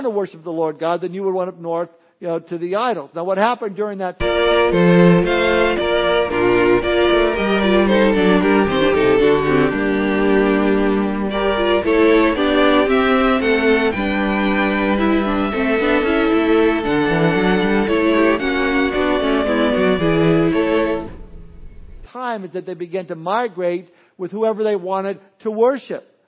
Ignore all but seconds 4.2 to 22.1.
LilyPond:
<<
  \new Staff \with { instrumentName = "violin" } { \time 4/4 \tempo 4 = 114 d''4 c''4 f''4 d''4 | ais'4 d''4 dis''8 d''8 c''8 d''8 | ais'8 c''8 a'4 g'2~ | g'4. d''4 cis''4 d''8~ |
d''8 e''4 fis''4 g''4.~ | g''8 e''2.~ e''8 | fis''2 cis''4 fis''4 | d''2. cis''4 | }
  \new Staff \with { instrumentName = "violin" } { \time 4/4 ais'4 a'4 c''4 ais'4 | f'4 ais'2 a'4 | g'4. fis'4 d'4.~ | d'4. ais'4 a'4 g'8~ |
g'4. a'4 b'4.~ | b'4. a'2~ a'8~ | a'2~ a'8 g'8 fis'4~ | fis'4 e'8 fis'8 gis'4 a'4 | }
  \new Staff \with { instrumentName = "viola" } { \time 4/4 f'1 | d'4 f'4 g'8 f'8 dis'8 d'8~ | d'8 c'16 d'16 dis'8 d'8 c'8 ais4.~ | ais4. g'8 f'8 e'4 d'8~ |
d'8 c'2 d'4.~ | d'8 e'8 d'8 c'8 d'8 e'4. | d'2 e'4 cis'4 | d'8 cis'8 b4 e'2 | }
  \new Staff \with { instrumentName = "cello" } { \time 4/4 ais4 f4 a4 ais4 | ais,4 ais8 a8 g4. fis8 | g8 dis8 c8 d4 g4.~ | g2~ g8 a4 b8~ |
b8 c'4 a4 g4.~ | g4. a8 b8 cis'8 a4 | d8 e8 fis8 g8 a4 ais4 | b8 a8 gis8 fis8 e4 a4 | }
>>